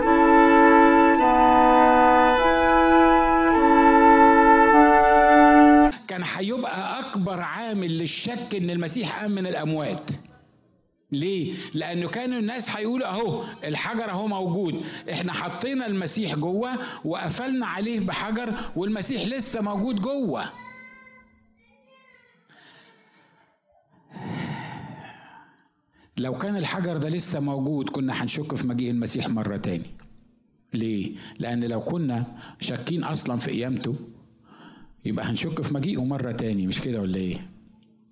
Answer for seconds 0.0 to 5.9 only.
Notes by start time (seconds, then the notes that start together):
0.00 C#4 E4 A4 A5
1.18 B3 D#4 B4
2.37 E4 G#5
3.52 C#4 A4 A5
4.71 D4 F#5